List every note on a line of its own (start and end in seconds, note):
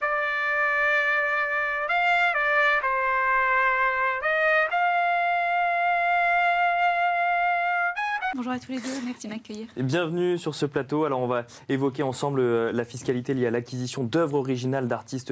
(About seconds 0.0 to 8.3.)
0.01 1.88 D5
1.88 2.34 F5
2.34 2.81 D5
2.82 4.21 C5
4.21 4.68 D#5
4.70 7.95 F5
7.95 8.19 G#5
8.21 8.32 F#5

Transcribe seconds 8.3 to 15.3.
bonjour à tous les deux, merci de m'accueillir. Bienvenue sur ce plateau. Alors on va évoquer ensemble euh, la fiscalité liée à l'acquisition d'œuvres originales d'artistes